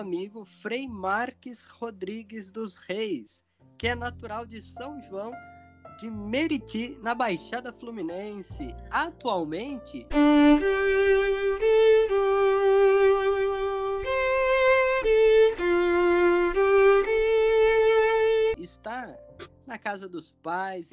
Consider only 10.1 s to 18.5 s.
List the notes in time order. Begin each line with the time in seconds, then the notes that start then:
10.12 D4
10.60 G4
11.60 A4
12.08 G4
14.04 C5
15.03 A4
15.58 F4
16.54 G4
17.05 A4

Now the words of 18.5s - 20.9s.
está na casa dos pais,